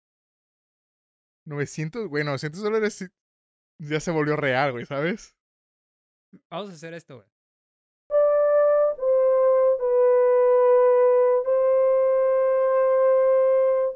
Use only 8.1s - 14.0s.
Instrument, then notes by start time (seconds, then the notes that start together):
horn
8.10 D5
8.97 C5
9.79 B4
11.44 C5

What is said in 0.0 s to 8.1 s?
900, güey, 900 dólares ya se volvió real, güey, ¿sabes? Vamos a hacer esto, güey.